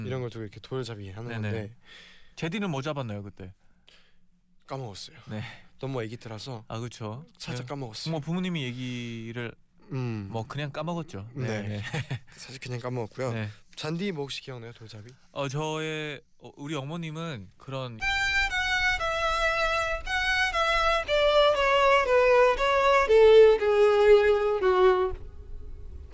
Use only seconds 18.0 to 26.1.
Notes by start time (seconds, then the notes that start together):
18.00 G5
18.49 F#5
18.99 E5
20.06 F#5
20.52 E5
21.07 D5
21.55 C#5
22.05 B4
22.57 C#5
23.07 A4
23.59 G#4
24.60 F#4